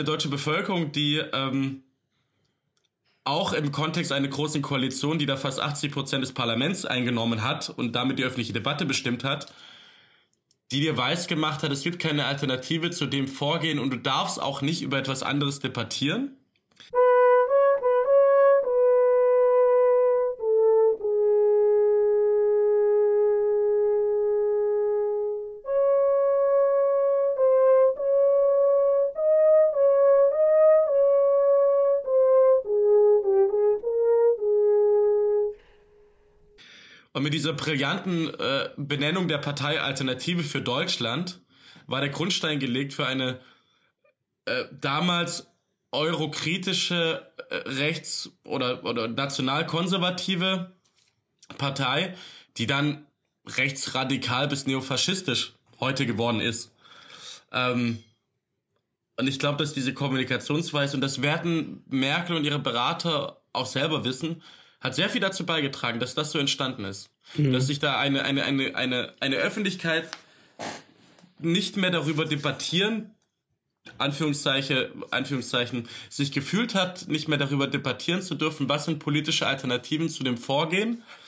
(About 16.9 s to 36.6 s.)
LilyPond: \new Staff \with { instrumentName = "horn" } { \time 4/4 \tempo 4 = 103 b'4 cis''8 b'8 cis''4 b'4~ | b'2 a'4 gis'4~ | gis'1~ | gis'2. cis''4~ |
cis''2 c''4 cis''4~ | cis''4 dis''4 cis''4 dis''4 | cis''2 c''4 gis'4 | g'8 gis'8 ais'4 gis'2 | }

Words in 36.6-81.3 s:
Und mit dieser brillanten äh, Benennung der Partei Alternative für Deutschland war der Grundstein gelegt für eine äh, damals eurokritische äh, rechts- oder, oder nationalkonservative Partei, die dann rechtsradikal bis neofaschistisch heute geworden ist. Ähm, und ich glaube, dass diese Kommunikationsweise, und das werden Merkel und ihre Berater auch selber wissen, hat sehr viel dazu beigetragen, dass das so entstanden ist. Mhm. Dass sich da eine, eine, eine, eine, eine Öffentlichkeit nicht mehr darüber debattieren, Anführungszeichen, Anführungszeichen, sich gefühlt hat, nicht mehr darüber debattieren zu dürfen, was sind politische Alternativen zu dem Vorgehen,